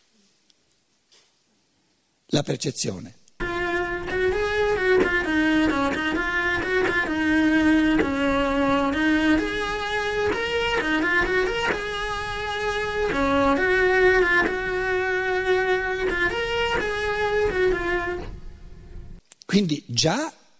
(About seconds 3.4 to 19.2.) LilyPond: \new Staff \with { instrumentName = "cello" } { \time 4/4 \tempo 4 = 130 f'4. fis'8 gis'4 fis'8 f'8 | dis'4 cis'8 dis'8 f'4 fis'8 f'8 | dis'2 cis'2 | dis'4 gis'2 ais'4 |
dis'8 f'8 fis'8 ais'8 gis'2~ | gis'4 cis'4 fis'4. f'8 | fis'2.~ fis'8 f'8 | ais'4 gis'4. fis'8 f'4 | }